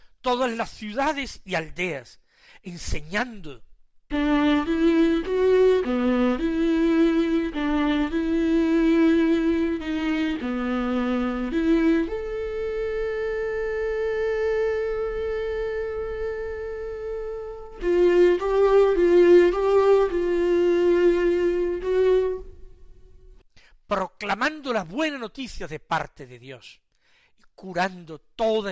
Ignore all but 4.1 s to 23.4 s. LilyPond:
\new Staff \with { instrumentName = "viola" } { \time 4/4 \tempo 4 = 105 d'4 e'4 fis'4 b4 | e'2 d'4 e'4~ | e'2 dis'4 b4~ | b4 e'4 a'2~ |
a'1~ | a'1 | f'4 g'4 f'4 g'4 | f'2. fis'4 | }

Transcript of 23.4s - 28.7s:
proclamando la buena noticia de parte de Dios curando toda